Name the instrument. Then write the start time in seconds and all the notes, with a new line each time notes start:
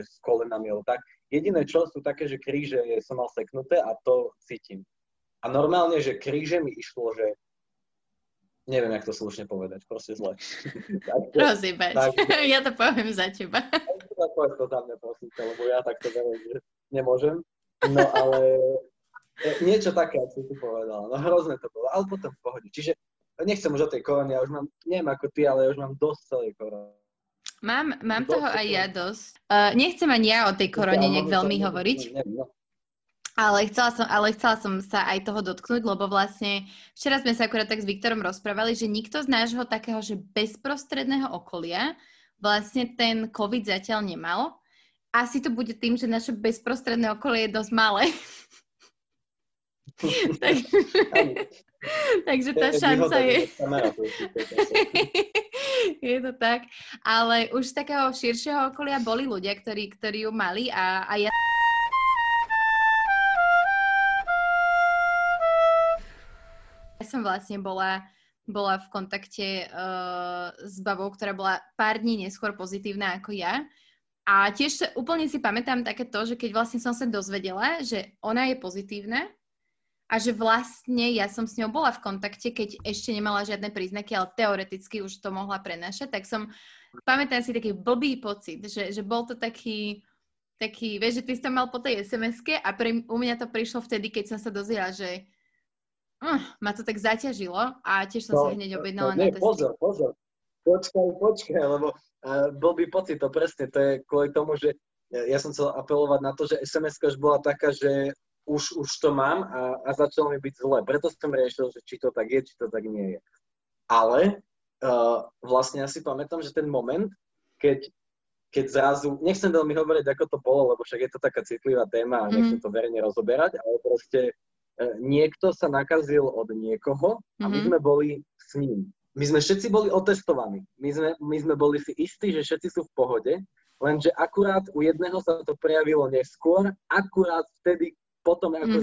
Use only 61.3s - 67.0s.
clarinet
61.30 A#5
61.91 C6
62.15 A#5
62.49 A5
63.06 G5
63.35 F5
63.64 G5
64.26 F5
65.39 E5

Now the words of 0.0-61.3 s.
s kolenami alebo tak. Jediné čo sú také, že kríže som mal seknuté a to cítim. A normálne, že kríže mi išlo, že neviem, jak to slušne povedať, proste zle. Rozíbať. ja to poviem za teba. Povedz to za mňa, prosím lebo ja takto že nemôžem. No ale e, niečo také, ako si tu povedala. No hrozné to bolo, ale potom v pohode. Čiže nechcem už o tej korone, ja už mám, neviem ako ty, ale ja už mám dosť celej korony. Mám, mám dosť toho aj ja dosť. Uh, nechcem ani ja o tej korone nejak veľmi hovoriť. No. Ale chcela, som, ale chcela som sa aj toho dotknúť, lebo vlastne včera sme sa akurát tak s Viktorom rozprávali, že nikto z nášho takého, že bezprostredného okolia vlastne ten COVID zatiaľ nemal. Asi to bude tým, že naše bezprostredné okolie je dosť malé. tak... Takže tá šanca je... je to tak. Ale už z takého širšieho okolia boli ľudia, ktorí, ktorí ju mali a, a ja